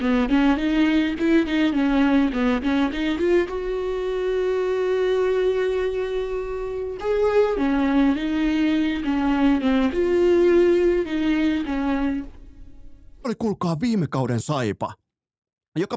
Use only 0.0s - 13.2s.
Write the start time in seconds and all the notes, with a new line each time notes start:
0.00 B3
0.29 C#4
0.56 D#4
1.19 E4
1.46 D#4
1.72 C#4
2.32 B3
2.62 C#4
2.92 D#4
3.18 F4
3.48 F#4
7.00 G#4
7.57 C#4
8.15 D#4
9.04 C#4
9.61 C4
9.92 F4
11.05 D#4
11.65 C#4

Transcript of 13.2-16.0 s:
oli, kuulkaa, viime kauden saipa, joka